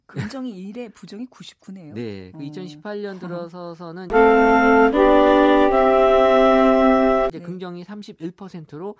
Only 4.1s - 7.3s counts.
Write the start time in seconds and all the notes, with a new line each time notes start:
4.10 A3 C4 A4 F5
4.91 B3 D4 G4 D5
5.69 C4 E5